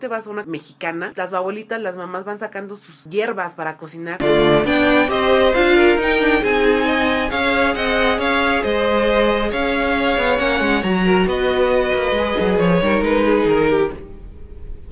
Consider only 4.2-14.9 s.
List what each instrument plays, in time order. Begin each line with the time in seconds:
4.20 cello D3, viola A3, violin F4 D5
4.64 cello B3, viola D4, violin D5 G5
5.07 cello C4, viola G4, violin C5 D#5
5.54 cello D4, viola F4, violin F5
5.76 violin A#4
5.96 cello D#4, viola D#4, violin G5
6.20 viola D4
6.40 cello C4, viola D#4, violin G#4 G#5
6.85 violin D#5
7.28 cello C#4, viola G#4, violin C#5 F5
7.74 cello C4, violin D#5 F#5
8.18 cello C#4, violin C#5 F5
8.62 cello G#3, violin C5 D#5
9.50 cello C#4, violin C#5 F5
10.17 cello B3
10.37 cello A#3, viola C#4, violin F#5
10.60 cello G#3
10.82 cello F#3, viola F#4, violin A#5
11.05 violin A#4
11.26 cello B3, violin B4 D#5
11.93 cello A#3
12.11 cello G#3
12.18 viola G#4
12.39 cello F#3
12.58 cello F3, violin C#5
12.82 cello G3, viola D#4, violin A#4
13.01 cello G#3, violin B4
13.25 violin G#4
13.45 cello D#3, violin A#4
13.69 violin G4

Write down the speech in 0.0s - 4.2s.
te vas a una mexicana, las babolitas, las mamás van sacando sus hierbas para cocinar